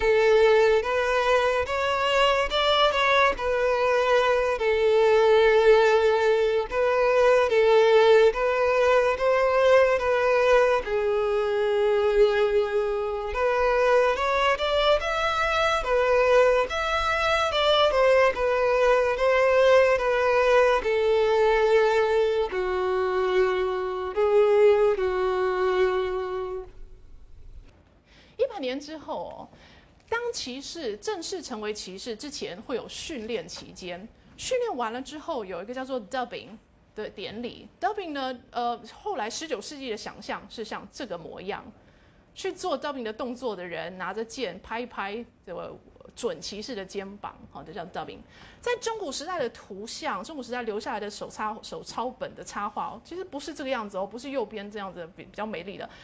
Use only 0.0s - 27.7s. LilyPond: \new Staff \with { instrumentName = "violin" } { \time 4/4 \tempo 4 = 72 a'4 b'4 cis''4 d''8 cis''8 | b'4. a'2~ a'8 | b'4 a'4 b'4 c''4 | b'4 gis'2. |
b'4 cis''8 d''8 e''4 b'4 | e''4 d''8 c''8 b'4 c''4 | b'4 a'2 fis'4~ | fis'4 gis'4 fis'2 | }